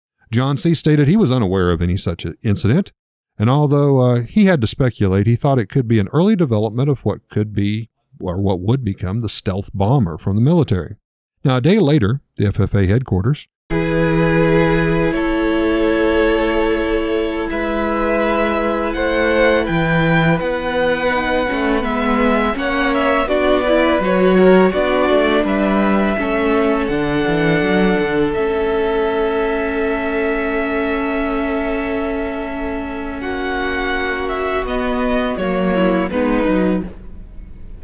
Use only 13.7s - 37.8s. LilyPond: <<
  \new Staff \with { instrumentName = "violin" } { \time 4/4 \tempo 4 = 83 b'2 cis''2~ | cis''4~ cis''16 e''2 fis''8.~ | fis''16 g''4 fis''2 e''8.~ | e''16 fis''8 e''8 d''4 cis''4 d''8.~ |
d''16 e''2 fis''4.~ fis''16~ | fis''16 e''2.~ e''8.~ | e''2. fis''4~ | fis''8 e''8 dis''4 cis''4 b'4 | }
  \new Staff \with { instrumentName = "violin" } { \time 4/4 gis'2 a'2~ | a'4~ a'16 b'2 c''8.~ | c''16 b'2.~ b'8.~ | b'16 cis''4 fis'8 b'4 ais'8 fis'8.~ |
fis'16 b'4 a'2~ a'8.~ | a'1~ | a'2. fis'4~ | fis'2~ fis'8 e'8 dis'4 | }
  \new Staff \with { instrumentName = "viola" } { \time 4/4 e'1~ | e'1~ | e'2~ e'16 dis'8 cis'8 b8.~ | b16 cis'4 d'8 e'8 fis'4 d'8.~ |
d'4~ d'16 cis'4 d'4.~ d'16~ | d'16 cis'2.~ cis'8.~ | cis'1~ | cis'4 b4 ais4 b8 dis'8 | }
  \new Staff \with { instrumentName = "cello" } { \time 4/4 e2 a2~ | a4~ a16 gis2 a8.~ | a16 e4 b4. a8 gis8.~ | gis16 ais4 b4 fis4 b8 a16~ |
a16 g4 a4 d8 e8 fis8 d16~ | d16 a2.~ a8.~ | a2. ais4~ | ais4 b4 fis4 gis8 fis8 | }
>>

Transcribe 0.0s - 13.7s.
John C. stated he was unaware of any such incident, and although uh, he had to speculate, he thought it could be an early development of what could be or what would become the stealth bomber from the military. Now, a day later, the FFA headquarters,